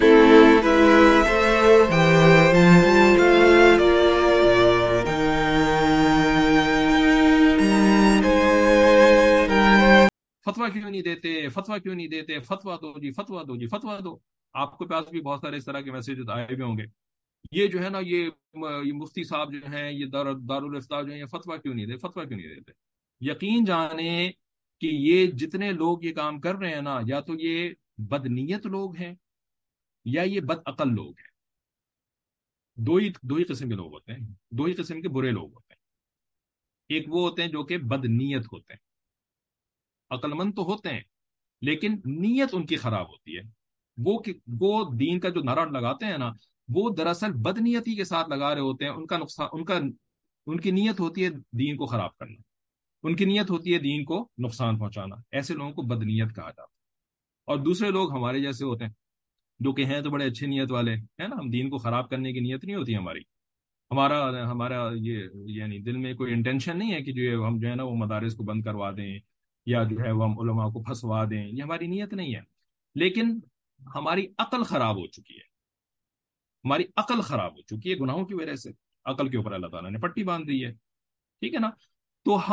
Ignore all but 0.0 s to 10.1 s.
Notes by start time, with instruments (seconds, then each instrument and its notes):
0.00 cello A3, viola C4, violin E4 A4
0.61 cello G#3, viola E4, violin B4 E5
1.25 cello A3, viola A4, violin C5
1.89 cello E3, viola G4, violin G5
2.51 cello F3, viola F4, violin A5
2.83 cello G3
3.17 cello A3, violin F5
3.77 cello A#3, violin A#4 D5
4.43 cello A#2
5.04 cello D#3, viola D#4, violin G5
6.94 cello D#4
7.57 cello G3, violin A#5
8.22 cello G#3, violin C5 G#5
9.47 cello G3, violin A#4 G5
9.79 violin C5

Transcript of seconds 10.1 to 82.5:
فتوا کیوں نہیں دیتے؟ فتوا کیوں نہیں دیتے؟ فتوا دو جی فتوا دو جی فتوا دو۔ آپ کے پاس بھی بہت سارے اس طرح کے میسیجز آئے ہوئے ہوں گے۔ یہ جو ہے نا، یہ مفتی صاحب جو ہیں، یہ دار جو ہیں، یہ فتوا کیوں نہیں دیتے؟ فتوا کیوں نہیں دیتے؟ یقین جانے کہ یہ جتنے لوگ یہ کام کر رہے ہیں نا، یا تو یہ بدنیت لوگ ہیں، یا یہ بد عقل لوگ ہیں۔ دو ہی دو ہی قسم کے لوگ ہوتے ہیں۔ دو ہی قسم کے برے لوگ ہوتے ہیں۔ ایک وہ ہوتے ہیں جو کہ بد نیت ہوتے ہیں۔ عقل مند تو ہوتے ہیں، لیکن نیت ان کی خراب ہوتی ہے۔ وہ وہ دین کا جو نعرہ لگاتے ہیں نا، وہ دراصل بد نیتی کے ساتھ لگا رہے ہوتے ہیں۔ ان کا نقصان، ان کا، ان کی نیت ہوتی ہے دین کو خراب کرنا۔ ان کی نیت ہوتی ہے دین کو نقصان پہنچانا۔ ایسے لوگوں کو بد نیت کہا جاتا ہے۔ اور دوسرے لوگ ہمارے جیسے ہوتے ہیں، جو کہ ہیں تو بڑے اچھے نیت والے ہیں نا؟ ہم دین کو خراب کرنے کی نیت نہیں ہوتی ہماری۔ ہمارا ہمارا یہ یعنی دل میں کوئی انٹینشن نہیں ہے کہ جو ہم جو ہے نا وہ مدارس کو بند کروا دیں یا جو ہے وہ ہم علماء کو پھنسوا دیں، یہ ہماری نیت نہیں ہے۔ لیکن ہماری عقل خراب ہو چکی ہے۔ ہماری عقل خراب ہو چکی ہے گناہوں کی وجہ سے۔ عقل کے اوپر اللہ تعالیٰ نے پٹی باندھ دی ہے۔ ٹھیک ہے نا؟ تو